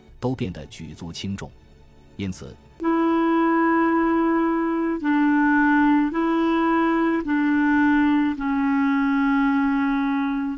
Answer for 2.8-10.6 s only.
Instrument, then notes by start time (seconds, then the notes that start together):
clarinet
2.80 E4
5.00 D4
6.11 E4
7.24 D4
8.36 C#4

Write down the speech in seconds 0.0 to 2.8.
都变得举足轻重。因此。